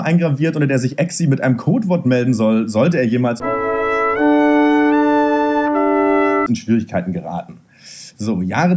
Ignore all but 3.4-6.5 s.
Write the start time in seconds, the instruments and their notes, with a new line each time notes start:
3.40 tuba C#4, trombone E4, horn A4, trumpet E5
4.15 tuba D4, trombone D4, trumpet F#5
4.92 trumpet A5
5.71 horn G4, trumpet E5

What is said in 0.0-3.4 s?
eingraviert, unter der sich Axie mit einem Codewort melden soll, sollte er jemals